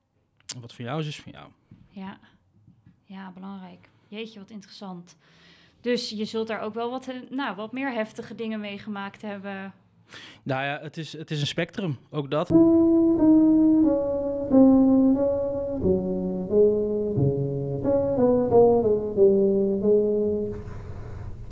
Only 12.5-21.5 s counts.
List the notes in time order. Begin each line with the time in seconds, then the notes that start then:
12.50 E4
13.18 D#4
13.83 C#4
14.51 C4
15.14 C#4
15.82 F#3
16.49 G#3
17.16 C#3
17.83 C#4
18.16 B3
18.50 A#3
18.82 G#3
19.16 G3
19.81 G#3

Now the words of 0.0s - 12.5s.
En wat van jou is, is van jou. ja. ja, belangrijk. Jeetje, wat interessant. Dus je zult daar ook wel wat, nou, wat meer heftige dingen meegemaakt hebben. Nou ja, het is, het is een spectrum, ook dat.